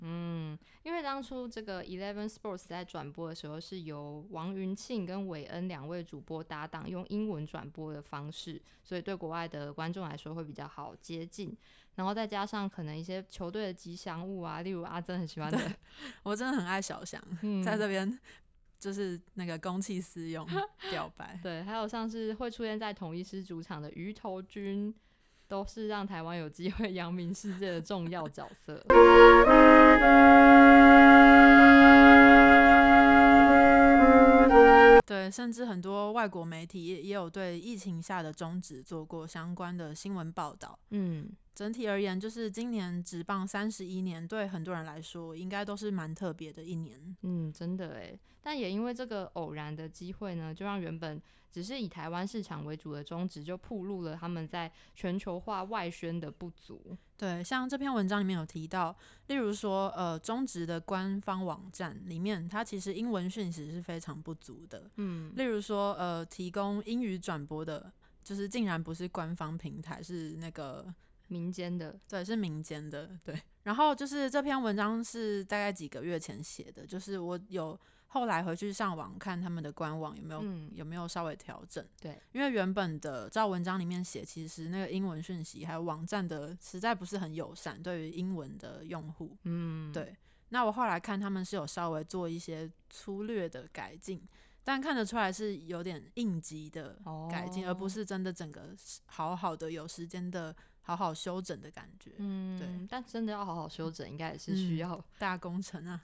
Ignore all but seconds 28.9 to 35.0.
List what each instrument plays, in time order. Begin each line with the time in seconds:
28.90 bassoon A#3, clarinet F4, oboe A#4, flute C#5
29.44 bassoon C4, clarinet D#4, oboe G#4, flute D#5
29.98 bassoon C#4, clarinet C#4, flute F5
31.56 bassoon C#3
33.46 bassoon C#4
33.98 bassoon C4
34.48 bassoon A#3, oboe A#4, flute G5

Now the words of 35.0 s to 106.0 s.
对，甚至很多外国媒体也也有对疫情下的终止做过相关的新闻报道。嗯。整体而言，就是今年职棒三十一年，对很多人来说，应该都是蛮特别的一年。嗯，真的诶。但也因为这个偶然的机会呢，就让原本只是以台湾市场为主的中职，就暴露了他们在全球化外宣的不足。对，像这篇文章里面有提到，例如说，呃，中职的官方网站里面，它其实英文讯息是非常不足的。嗯，例如说，呃，提供英语转播的，就是竟然不是官方平台，是那个。民间的，对，是民间的，对。然后就是这篇文章是大概几个月前写的，就是我有后来回去上网看他们的官网有没有有没有稍微调整，对。因为原本的照文章里面写，其实那个英文讯息还有网站的实在不是很友善，对于英文的用户，嗯，对。那我后来看他们是有稍微做一些粗略的改进。但看得出来是有点应急的改进，而不是真的整个好好的有时间的。好好休整的感觉。嗯，对，但真的要好好休整，应该也是需要、大工程啊。